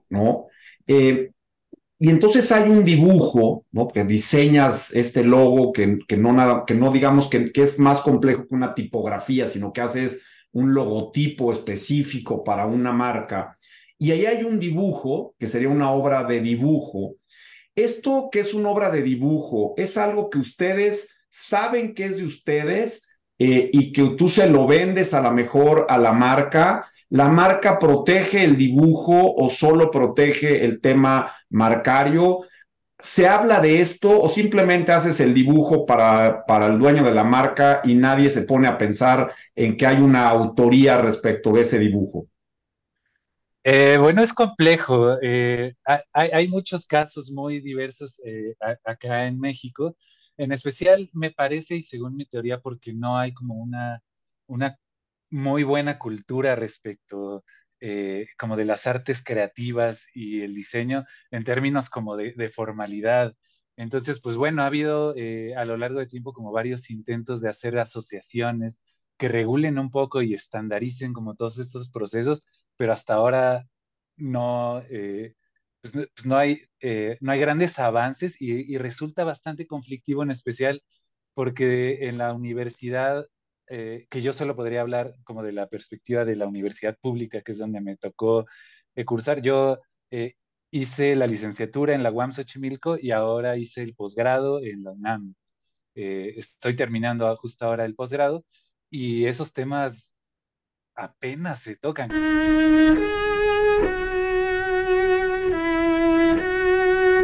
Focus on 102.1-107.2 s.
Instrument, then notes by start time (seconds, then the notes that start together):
cello
102.10 D#4
102.96 G#4
103.85 F#4
105.51 E4
106.39 F#4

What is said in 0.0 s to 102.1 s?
¿no? Eh, y entonces hay un dibujo, ¿no? Que diseñas este logo que, que no, nada, que no digamos que, que es más complejo que una tipografía, sino que haces un logotipo específico para una marca y ahí hay un dibujo, que sería una obra de dibujo. Esto que es una obra de dibujo, es algo que ustedes saben que es de ustedes eh, y que tú se lo vendes a la mejor a la marca. ¿La marca protege el dibujo o solo protege el tema marcario? ¿Se habla de esto o simplemente haces el dibujo para, para el dueño de la marca y nadie se pone a pensar en que hay una autoría respecto de ese dibujo? Eh, bueno, es complejo. Eh, hay, muchos casos muy diversos eh, acá en México. En especial, me parece, y según mi teoría, porque no hay como una, muy buena cultura respecto como de las artes creativas y el diseño en términos como de, formalidad. Entonces, pues bueno, ha habido a lo largo de tiempo como varios intentos de hacer asociaciones que regulen un poco y estandaricen como todos estos procesos, pero hasta ahora no, eh, pues, pues no, hay, no hay grandes avances y, resulta bastante conflictivo en especial porque en la universidad eh, que yo solo podría hablar como de la perspectiva de la universidad pública, que es donde me tocó eh, cursar. Yo eh, hice la licenciatura en la UAM Xochimilco y ahora hice el posgrado en la UNAM. estoy terminando justo ahora el posgrado y esos temas apenas se tocan.